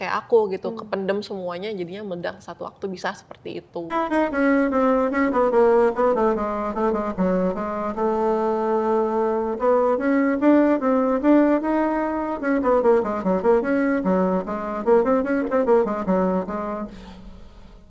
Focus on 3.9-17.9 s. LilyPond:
\new Staff \with { instrumentName = "bassoon" } { \time 4/4 \tempo 4 = 148 e'8 dis'8 cis'4 c'4 cis'8 b8 | ais4 b8 a8 gis4 a8 gis8 | fis4 gis4 a2~ | a2 b4 cis'4 |
d'4 c'4 d'4 dis'4~ | dis'4 cis'8 b8 ais8 gis8 fis8 ais8 | cis'4 fis4 gis4 ais8 c'8 | cis'8 c'8 ais8 gis8 fis4 gis4 | }